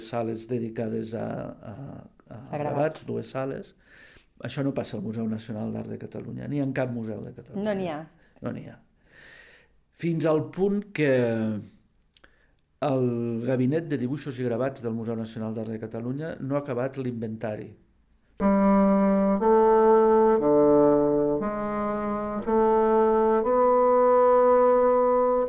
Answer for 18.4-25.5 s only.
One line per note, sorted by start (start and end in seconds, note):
18.40 19.39 G3
19.39 20.39 A3
20.39 21.40 D3
21.40 22.41 G#3
22.45 23.42 A3
23.42 25.46 B3